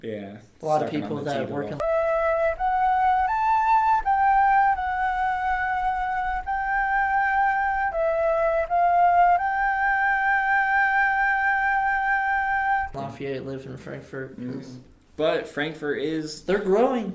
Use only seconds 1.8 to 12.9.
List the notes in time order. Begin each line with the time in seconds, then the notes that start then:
1.80 E5
2.57 F#5
3.27 A5
4.04 G5
4.75 F#5
6.45 G5
7.91 E5
8.68 F5
9.37 G5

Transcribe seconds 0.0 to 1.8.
yeah. A lot of people that work in.